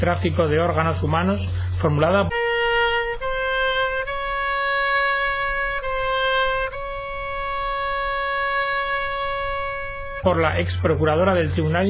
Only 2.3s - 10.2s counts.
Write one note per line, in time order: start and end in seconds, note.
2.30 3.16 A#4
3.20 4.06 C5
4.06 5.82 C#5
5.82 6.70 C5
6.71 10.23 C#5